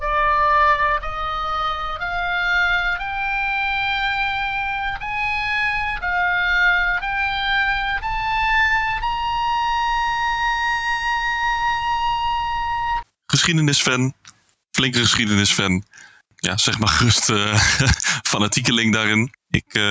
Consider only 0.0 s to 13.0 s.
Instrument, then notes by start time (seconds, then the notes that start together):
oboe
0.00 D5
1.01 D#5
1.99 F5
2.99 G5
5.00 G#5
6.00 F5
7.01 G5
8.01 A5
9.01 A#5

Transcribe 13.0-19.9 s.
geschiedenisfan. Flinke geschiedenisfan. Ja, zeg maar gerust uh, fanatiekeling daarin. Ik,